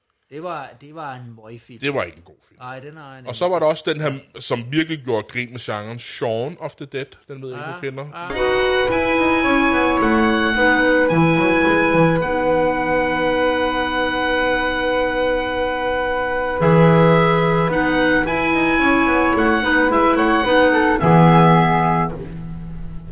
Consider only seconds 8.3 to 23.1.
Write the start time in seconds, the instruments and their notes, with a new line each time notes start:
8.30 double bass D#4, clarinet F#4, flute B4, oboe F#5
8.88 clarinet E4, double bass E4, oboe G#5
9.18 double bass D#4
9.43 double bass C#4, flute C#5
9.72 double bass B3
10.00 double bass A3, oboe F#5
10.55 double bass B3, clarinet D#4, flute B4
11.08 double bass E3, clarinet E4, oboe G#5
11.37 double bass F#3
11.66 double bass G#3
11.92 double bass E3
12.20 double bass B3, clarinet D#4, oboe F#5
16.59 double bass E3, clarinet G#4, oboe E5
17.68 double bass B3, clarinet D#4, oboe F#5
18.26 clarinet E4, double bass E4, oboe G#5
18.54 double bass D#4
18.79 double bass C#4, flute C#5
19.06 double bass B3
19.35 double bass A3, oboe F#5
19.62 double bass B3, clarinet D#4, flute B4
19.88 double bass G#3, clarinet E4, oboe E5
20.15 double bass A3, flute C#5, oboe F#5
20.43 double bass B3, clarinet D#4, flute B4
20.72 flute A4
20.99 double bass E3, clarinet B3, flute G#4, oboe E5